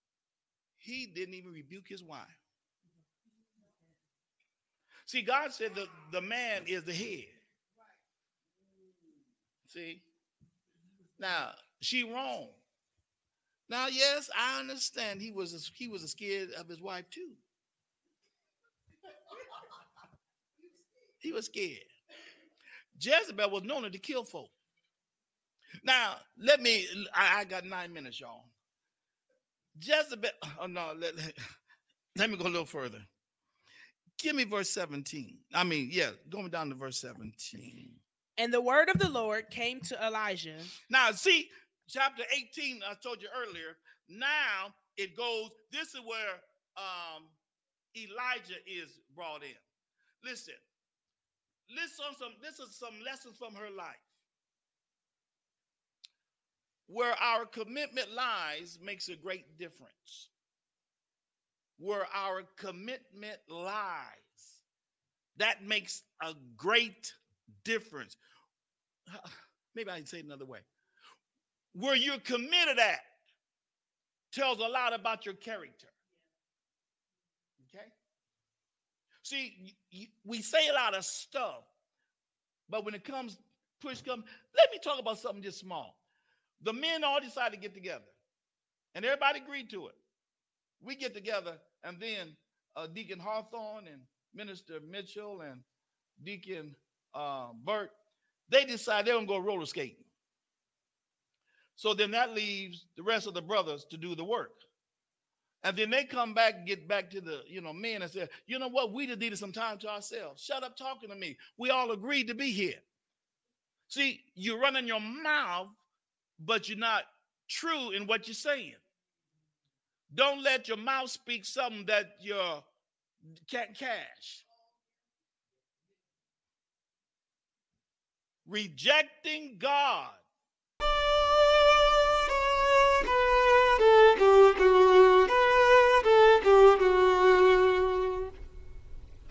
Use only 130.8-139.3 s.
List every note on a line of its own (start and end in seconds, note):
130.80 132.29 D5
132.29 133.04 C#5
133.06 133.79 B4
133.79 134.16 A4
134.19 134.56 G4
134.59 135.28 F#4
135.28 136.03 B4
136.03 136.41 A4
136.44 136.79 G4
136.79 138.29 F#4